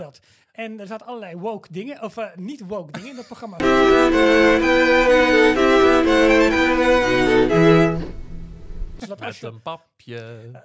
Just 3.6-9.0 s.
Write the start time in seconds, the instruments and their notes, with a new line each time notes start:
3.60 cello C4, viola E4, violin G4 E5
3.89 cello B3
4.11 cello A3, violin C5 F#5
4.59 cello B3, violin B4 G5
5.08 viola D#4, violin F#5
5.31 violin A4
5.55 cello C4, viola E4, violin G4 E5
5.82 cello B3
6.04 cello A3, violin C5 F#5
6.29 violin G5
6.40 violin A5
6.50 cello B3, violin B4 G5
6.77 violin F#5
7.01 cello B2, viola D#4
7.25 violin A4
7.48 cello E3, viola E4, violin G#4 E5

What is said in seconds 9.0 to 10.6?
Zodat als je, een papje.